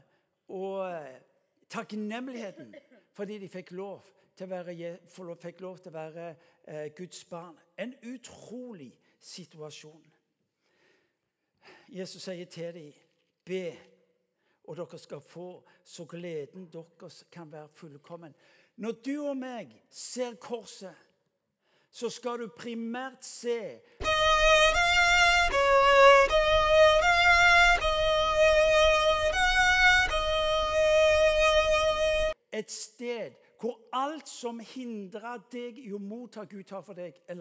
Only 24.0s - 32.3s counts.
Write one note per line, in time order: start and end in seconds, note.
24.04 24.74 D#5
24.74 25.49 F5
25.52 26.28 C#5
26.29 27.01 D#5
27.01 27.77 F5
27.80 29.32 D#5
29.32 30.08 F#5
30.10 32.33 D#5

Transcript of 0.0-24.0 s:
og takknemligheten fordi de fikk lov til å være, fikk lov til å være eh, Guds barn. En utrolig situasjon. Jesus sier til dem, be og dere skal få, så gleden deres kan være fullkommen. Når du og meg ser korset, så skal du primært se